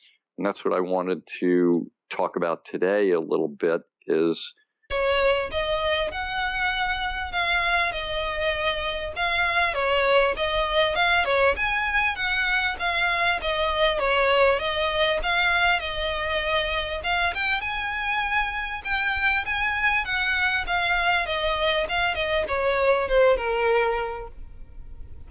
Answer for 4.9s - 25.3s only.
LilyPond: \new Staff \with { instrumentName = "violin" } { \time 4/4 \tempo 4 = 99 cis''4 dis''4 fis''2 | f''4 dis''2 f''4 | cis''4 dis''4 f''8 cis''8 gis''4 | fis''4 f''4 dis''4 cis''4 |
dis''4 f''4 dis''2 | f''8 g''8 gis''2 g''4 | gis''4 fis''4 f''4 dis''4 | f''8 dis''8 cis''4 c''8 ais'4. | }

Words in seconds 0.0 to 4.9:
And that's what I wanted to talk about today a little bit is